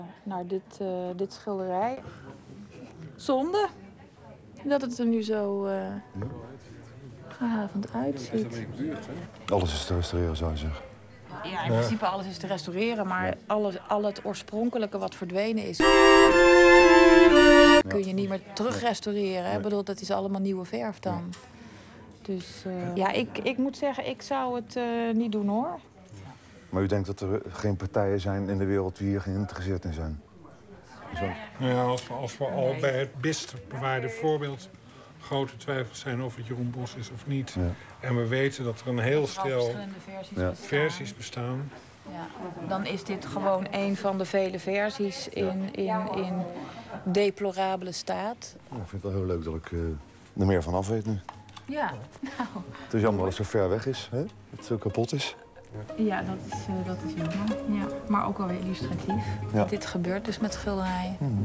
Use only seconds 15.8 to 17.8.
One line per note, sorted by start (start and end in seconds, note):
15.80 16.31 E4
15.80 16.32 G4
15.80 17.30 C5
15.80 16.30 A#5
16.30 16.81 F4
16.30 17.81 F4
16.30 17.31 A5
16.82 17.31 E4
17.30 17.81 D4
17.30 17.81 D5
17.30 17.81 A#5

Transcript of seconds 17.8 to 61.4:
kun je niet meer terugrestaureren. Ik bedoel, dat is allemaal nieuwe verf dan. Dus eh, ja, ik, ik moet zeggen, ik zou het eh, niet doen hoor. Maar u denkt dat er geen partijen zijn in de wereld die hier geïnteresseerd in zijn? Zo. Ja, als we, als we al bij het best bewaarde voorbeeld grote twijfels zijn of het Jeroen Bos is of niet. En we weten dat er een heel stel verschillende versies ja. bestaan. versies bestaan. Ja, dan is dit gewoon een van de vele versies in, in, in deplorabele staat. Ja, ik vind het wel heel leuk dat ik eh, er meer van af weet nu. Ja, nou, Het is jammer dat het zo ver weg is, hè? dat het zo kapot is. ja dat, is, eh, dat is jammer. Ja, maar ook wel weer illustratief. Ja. Dat dit gebeurt dus met schilderijen.